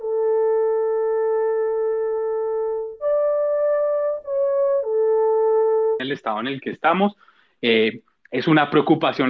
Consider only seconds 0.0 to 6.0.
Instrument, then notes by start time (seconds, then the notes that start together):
horn
0.00 A4
3.00 D5
4.24 C#5
4.83 A4